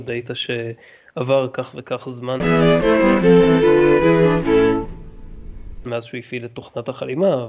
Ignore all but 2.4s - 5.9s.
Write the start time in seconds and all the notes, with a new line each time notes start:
2.40 E3 B3 G#4 E5
2.60 D5
2.80 A3 E4 C5
3.00 G3 B3
3.20 F3 C4 A4
3.45 E3
3.61 D3 F4 B4
4.00 E3 E4 G#4
4.22 D4
4.42 A2 C#4 E4 A4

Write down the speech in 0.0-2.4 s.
דאטה שעבר כך וכך זמן